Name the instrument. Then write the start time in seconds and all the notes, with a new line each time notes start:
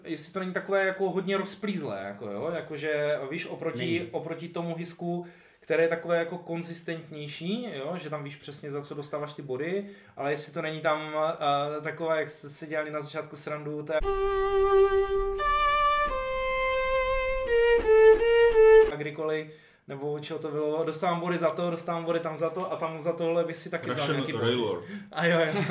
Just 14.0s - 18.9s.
viola
14.03 G4
15.38 D5
16.09 C5
17.47 A#4
17.83 A4
18.19 A#4
18.52 A4